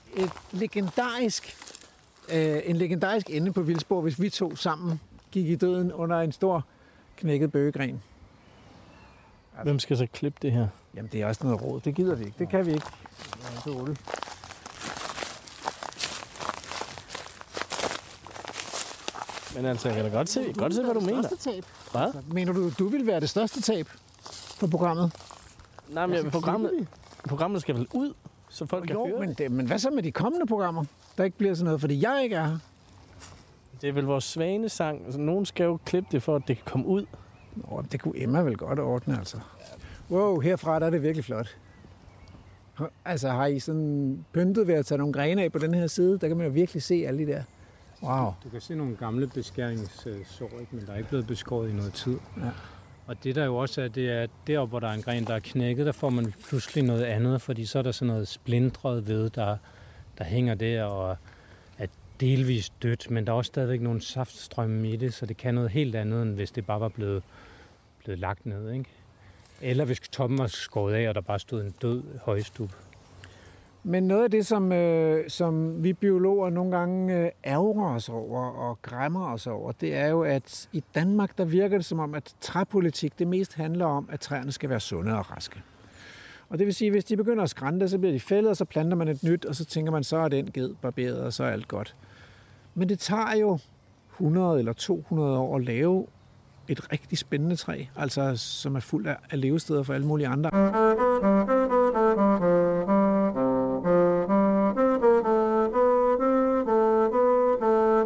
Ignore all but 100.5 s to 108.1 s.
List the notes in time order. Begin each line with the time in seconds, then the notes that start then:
100.52 G3
100.71 A3
100.96 B3
101.21 G3
101.47 C4
101.68 B3
101.93 A3
102.15 G3
102.39 F3
102.86 G3
103.33 C3
103.83 F3
104.27 G3
104.75 C4
105.01 A#3
105.22 A3
105.72 B3
106.18 C4
106.65 A3
107.10 B3
107.60 A3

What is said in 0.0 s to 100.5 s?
et legendarisk, øh, en legendarisk ende på Vildsborg, hvis vi to sammen gik i døden under en stor knækket bøgegren. Hvem skal så klippe det her? Jamen, det er også noget råd. Det gider vi ikke. Det kan vi ikke. Dåle. Men altså, jeg kan da godt se, godt se hvad du mener. tab. Hvad? Mener du, du vil være det største tab på programmet? Nej, men Altså, programmet, programmet skal vel ud, så folk kan Jo, høre men, det. det, men hvad så med de kommende programmer? Der ikke bliver sådan noget, fordi jeg ikke er her. Det er vel vores svanesang. Altså, nogen skal jo klippe det, for at det kan komme ud. Nå, det kunne Emma vel godt ordne, altså. Wow, herfra der er det virkelig flot. Altså, har I sådan pyntet ved at tage nogle grene af på den her side? Der kan man jo virkelig se alle de der. Wow. Du kan se nogle gamle beskæringssår, ikke? men der er ikke blevet beskåret i noget tid. Ja. Og det der jo også er, det er, at deroppe, hvor der er en gren, der er knækket, der får man pludselig noget andet, fordi så er der sådan noget splindret ved, der, der hænger der og er delvist dødt, men der er også stadigvæk nogle saftstrømme i det, så det kan noget helt andet, end hvis det bare var blevet, blevet lagt ned. Ikke? Eller hvis toppen var skåret af, og der bare stod en død højstub. Men noget af det, som, øh, som vi biologer nogle gange øh, ærger os over og græmmer os over, det er jo, at i Danmark, der virker det som om, at træpolitik, det mest handler om, at træerne skal være sunde og raske. Og det vil sige, at hvis de begynder at skrænte, så bliver de fældet, og så planter man et nyt, og så tænker man, så er den ged barberet, og så er alt godt. Men det tager jo 100 eller 200 år at lave et rigtig spændende træ, altså som er fuld af, af levesteder for alle mulige andre